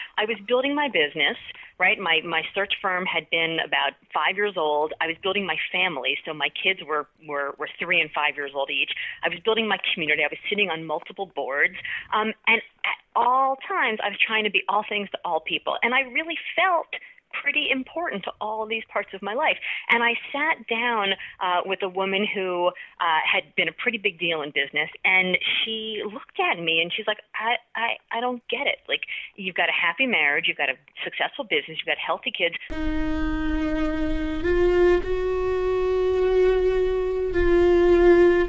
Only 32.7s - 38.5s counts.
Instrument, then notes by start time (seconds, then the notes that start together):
viola
32.70 D#4
34.43 F4
35.03 F#4
37.33 F4